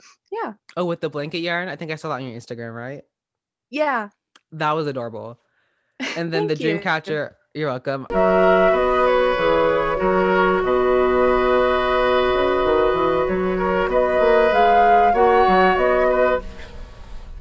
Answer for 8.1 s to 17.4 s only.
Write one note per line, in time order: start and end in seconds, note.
8.10 8.71 F#3
8.10 9.35 F#4
8.10 8.72 A#4
8.10 8.75 E5
8.71 9.34 B3
8.71 9.97 B4
8.71 9.06 D#5
9.06 10.62 C#5
9.37 9.99 E3
9.37 9.95 G#4
9.95 10.62 F#3
9.95 14.49 F#4
9.95 10.61 A#4
10.62 12.32 B2
10.62 13.58 B4
10.62 13.27 D#5
12.32 12.64 C#3
12.64 12.92 D#3
12.92 13.24 E3
13.27 13.87 F#3
13.27 13.89 C#5
13.58 13.89 A#4
13.87 14.18 B3
13.87 15.13 B4
13.87 14.53 D#5
14.19 14.50 A#3
14.50 15.13 G#3
14.50 15.13 G#4
14.50 15.14 F5
15.13 15.44 A#3
15.13 16.39 F#4
15.13 16.06 C#5
15.13 15.77 F#5
15.47 15.76 F#3
15.76 16.38 B3
15.76 16.39 D#5
16.09 16.40 B4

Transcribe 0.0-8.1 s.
yeah. Oh, with the blanket yarn? I think I saw that on your Instagram, right? Yeah. That was adorable. And then the dream catcher, you're welcome.